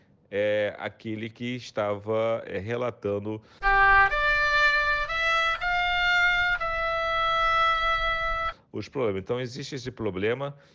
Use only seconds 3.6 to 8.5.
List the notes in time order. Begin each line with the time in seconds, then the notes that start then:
3.62 G4
4.10 D5
5.08 E5
5.60 F5
6.59 E5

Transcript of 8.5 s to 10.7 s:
os problemas. Então, existe esse problema